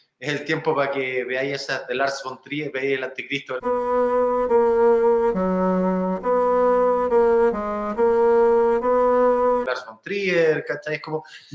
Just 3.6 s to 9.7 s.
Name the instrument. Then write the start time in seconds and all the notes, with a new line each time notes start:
bassoon
3.62 B3
4.48 A#3
5.33 F#3
6.22 B3
7.09 A#3
7.51 G#3
7.96 A#3
8.80 B3